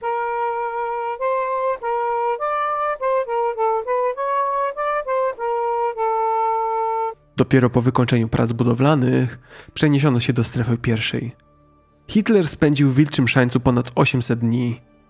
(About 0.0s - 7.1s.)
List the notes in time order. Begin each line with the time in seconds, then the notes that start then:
0.01 A#4
1.19 C5
1.81 A#4
2.38 D5
2.99 C5
3.25 A#4
3.54 A4
3.84 B4
4.14 C#5
4.74 D5
5.04 C5
5.37 A#4
5.94 A4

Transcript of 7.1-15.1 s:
Dopiero po wykończeniu prac budowlanych przeniesiono się do strefy pierwszej. Hitler spędził w Wilczym Szańcu ponad 800 dni.